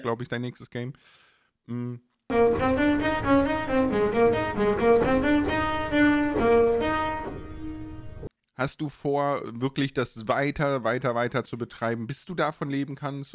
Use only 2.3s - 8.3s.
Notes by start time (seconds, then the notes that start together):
2.30 A#3
2.59 C4
2.77 D4
3.01 D#4
3.24 C#4
3.45 D#4
3.67 C4
3.90 G#3
4.12 A#3
4.33 D#4
4.55 G#3
4.79 A#3
5.04 C4
5.22 D4
5.48 D#4
5.91 D4
6.39 A#3
6.80 D#4